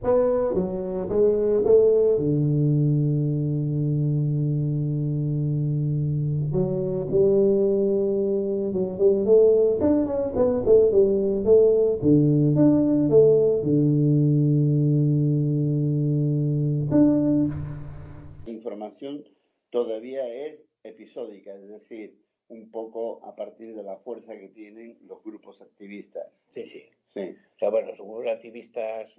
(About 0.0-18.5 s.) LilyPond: \new Staff \with { instrumentName = "tuba" } { \time 4/4 \tempo 4 = 110 b4 fis4 gis4 a4 | d1~ | d1 | fis4 g2. |
fis8 g8 a4 d'8 cis'8 b8 a8 | g4 a4 d4 d'4 | a4 d2.~ | d2. d'4 | }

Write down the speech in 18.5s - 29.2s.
información todavía es episódica, es decir, un poco a partir de la fuerza que tienen los grupos activistas. Sí, sí. sí. O sea, bueno, los grupos activistas